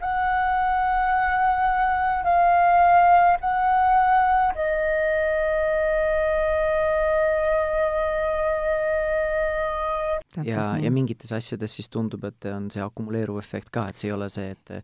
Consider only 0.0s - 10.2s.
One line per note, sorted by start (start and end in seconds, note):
0.00 2.23 F#5
2.23 3.37 F5
3.40 4.53 F#5
4.54 10.20 D#5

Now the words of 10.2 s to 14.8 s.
Ja, ja mingites asjades siis tundub, et on see akumuleeruv efekt ka, et see ei ole see, et